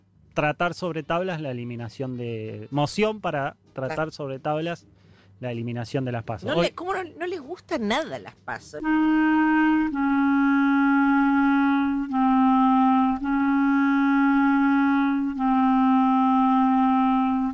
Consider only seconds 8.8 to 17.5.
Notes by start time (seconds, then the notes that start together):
8.80 D#4
9.90 C#4
12.09 C4
13.20 C#4
15.35 C4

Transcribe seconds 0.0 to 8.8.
tratar sobre tablas la eliminación de. moción para tratar sobre tablas la eliminación de las pasos. no Hoy- le- ¿Cómo no, no les gustan nada las pasos?